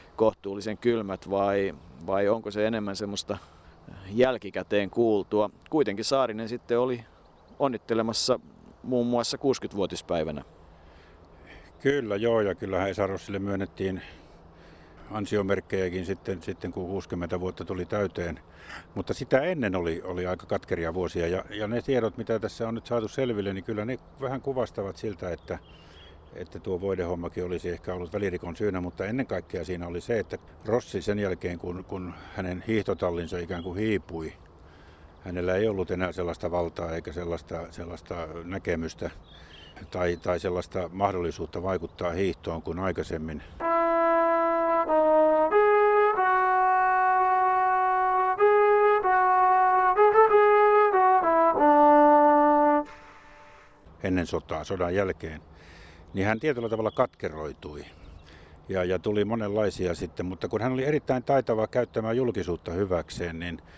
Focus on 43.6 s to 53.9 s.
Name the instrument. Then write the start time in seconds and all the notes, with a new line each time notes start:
trombone
43.60 E4
44.87 D#4
45.50 G#4
46.16 F#4
48.37 G#4
49.02 F#4
49.96 G#4
50.12 A4
50.30 G#4
50.92 F#4
51.22 E4
51.57 D4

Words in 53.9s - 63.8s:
ennen sotaa, sodan jälkeen, niin hän tietyllä tavalla katkeroitui. Ja, ja tuli monenlaisia sitten, mutta kun hän oli erittäin taitava käyttämään julkisuutta hyväkseen, niin